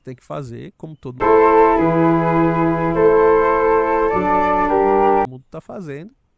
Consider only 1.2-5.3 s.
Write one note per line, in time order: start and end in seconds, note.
1.20 1.78 A3
1.20 4.10 E4
1.20 1.77 A4
1.20 1.76 C5
1.77 2.94 E3
1.77 2.94 G#4
1.77 2.94 B4
2.94 4.11 A3
2.94 4.69 A4
2.94 4.09 C5
4.09 4.69 F#3
4.09 5.25 D4
4.09 4.67 D5
4.68 5.25 G3
4.68 5.25 G4
4.68 5.25 A#4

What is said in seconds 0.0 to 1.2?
tem que fazer como todo